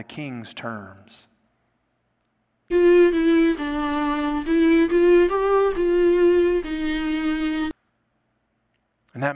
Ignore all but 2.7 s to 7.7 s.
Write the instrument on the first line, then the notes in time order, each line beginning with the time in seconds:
viola
2.70 F4
3.12 E4
3.58 D4
4.46 E4
4.90 F4
5.29 G4
5.76 F4
6.64 D#4